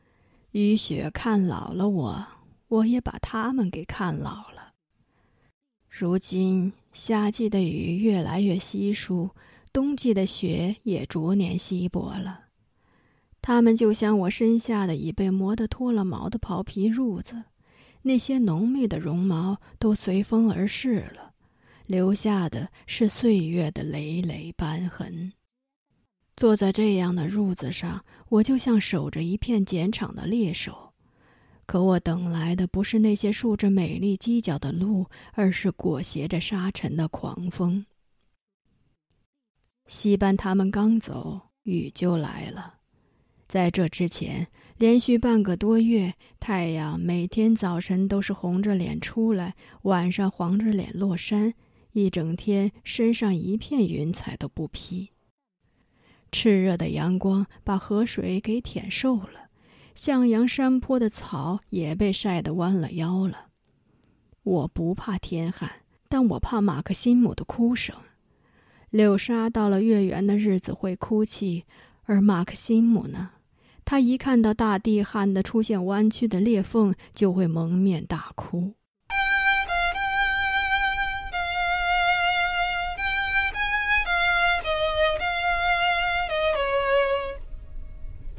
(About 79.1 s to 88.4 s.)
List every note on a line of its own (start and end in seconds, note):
79.10 79.65 G5
79.68 79.94 F5
79.94 81.31 G5
81.31 82.96 F5
82.96 83.51 G5
83.54 84.05 G#5
84.05 84.60 F5
84.63 85.19 D#5
85.19 86.28 F5
86.28 86.55 D#5
86.55 87.37 C#5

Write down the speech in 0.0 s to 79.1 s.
雨雪看老了我，我也把他们给看老了。如今夏季的雨越来越稀疏，冬季的雪也逐年稀薄了。他们就像我身下的已被磨得脱了毛的袍皮褥子。那些浓密的绒毛都随风而逝了，留下的是岁月的累累斑痕。坐在这样的褥子上，我就像守着一片碱场的猎手，可我等来的不是那些竖着美丽犄角的鹿，而是裹挟着沙尘的狂风。戏班他们刚走，雨就来了。在这之前，连续半个多月，太阳每天早晨都是红着脸出来，晚上黄着脸落山，一整天身上一片云彩都不披。炽热的阳光把河水给舔瘦了，向阳山坡的草也被晒得弯了腰了。我不怕天旱，但我怕马克辛姆的哭声。柳沙到了月圆的日子会哭泣。而马克西姆呢？他一看到大地旱得出现弯曲的裂缝，就会蒙面大哭，